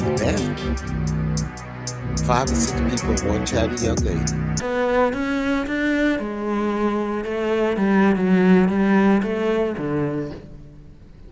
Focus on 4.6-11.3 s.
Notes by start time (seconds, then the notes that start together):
4.60 B3
5.13 C#4
5.66 D4
6.19 G#3
7.24 A3
7.76 G3
8.16 F#3
8.68 G3
9.22 A3
9.77 D3